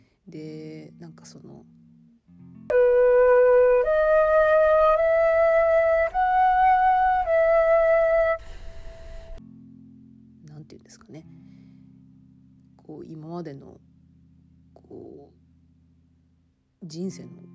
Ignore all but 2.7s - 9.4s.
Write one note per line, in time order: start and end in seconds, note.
2.70 3.83 B4
3.83 4.96 D#5
4.96 6.09 E5
6.11 7.24 F#5
7.24 8.38 E5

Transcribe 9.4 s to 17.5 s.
何て言うんですかね。こう今までのこう人生の